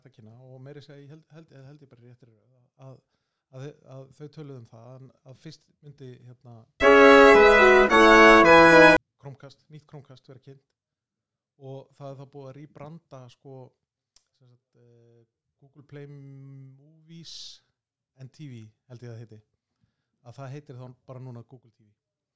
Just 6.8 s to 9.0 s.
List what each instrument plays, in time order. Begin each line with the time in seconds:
6.80 bassoon C#4, horn G#4, trumpet C#5, violin E5
7.34 bassoon G#3, trumpet B4
7.59 horn F#4
7.89 bassoon A3, horn E4, trumpet C#5, violin F#5
8.42 bassoon E3, trumpet B4, violin G#5
8.70 horn D#4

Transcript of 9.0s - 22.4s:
Chromecast, nýtt Chromecast vera kynnt og það er það búið að rýbranda sko sagt, uh, Google Play Movies and TV held ég að það heiti. Að það heitir þá bara núna Google TV